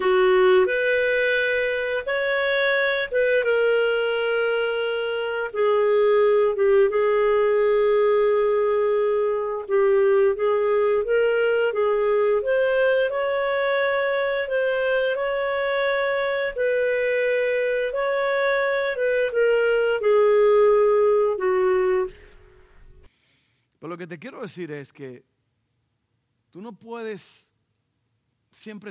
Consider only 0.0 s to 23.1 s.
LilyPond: \new Staff \with { instrumentName = "clarinet" } { \time 4/4 \tempo 4 = 87 fis'4 b'2 cis''4~ | cis''8 b'8 ais'2. | gis'4. g'8 gis'2~ | gis'2 g'4 gis'4 |
ais'4 gis'4 c''4 cis''4~ | cis''4 c''4 cis''2 | b'2 cis''4. b'8 | ais'4 gis'2 fis'4 | }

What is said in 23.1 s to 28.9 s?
Pero lo que te quiero decir es que tú no puedes siempre